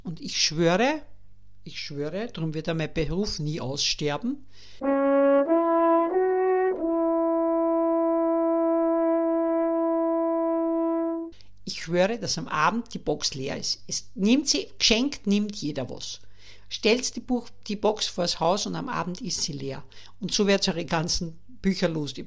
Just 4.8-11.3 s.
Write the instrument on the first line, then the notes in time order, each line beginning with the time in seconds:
horn
4.81 C#4
5.46 E4
6.10 F#4
6.78 E4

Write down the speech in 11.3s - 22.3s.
ich schwöre, dass am Abend die Box leer ist. Es nimmt sie, geschenkt nimmt jeder was. Stellt die, Buch, die Box vors Haus und am Abend ist sie leer. Und so wird ihre ganzen Bücher los.